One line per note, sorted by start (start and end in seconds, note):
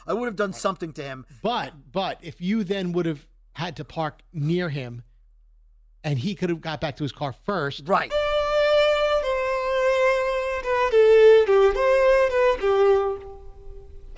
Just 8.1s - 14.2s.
8.10 9.22 D5
9.22 10.62 C5
10.63 10.90 B4
10.90 11.46 A4
11.46 11.74 G4
11.75 12.30 C5
12.30 12.58 B4
12.60 13.16 G4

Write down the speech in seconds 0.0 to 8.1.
I would have done something to him. But but if you then would have had to park near him, and he could have got back to his car first, Right.